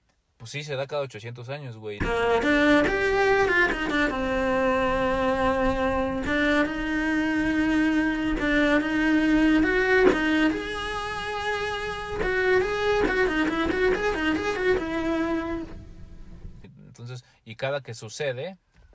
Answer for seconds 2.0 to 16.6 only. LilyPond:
\new Staff \with { instrumentName = "cello" } { \time 4/4 \tempo 4 = 141 ais4 d'4 g'4. f'8 | dis'8 d'8 c'2.~ | c'2 d'4 dis'4~ | dis'2. d'4 |
dis'2 fis'4 dis'4 | gis'1 | fis'4 gis'4 fis'8 dis'8 e'8 fis'8 | gis'8 dis'8 gis'8 fis'8 e'2 | }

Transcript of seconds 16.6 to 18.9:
Entonces, y cada que sucede,